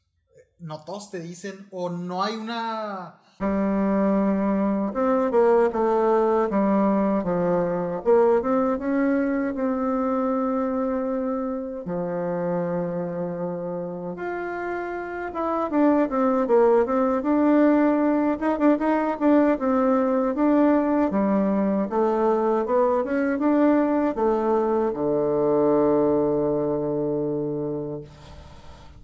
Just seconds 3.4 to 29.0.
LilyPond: \new Staff \with { instrumentName = "bassoon" } { \time 4/4 \tempo 4 = 78 g2 c'8 ais8 a4 | g4 f4 ais8 c'8 cis'4 | c'2. f4~ | f2 f'4. e'8 |
d'8 c'8 ais8 c'8 d'4. dis'16 d'16 | dis'8 d'8 c'4 d'4 g4 | a4 b8 cis'8 d'4 a4 | d1 | }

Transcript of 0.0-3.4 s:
No todos te dicen, o no hay una,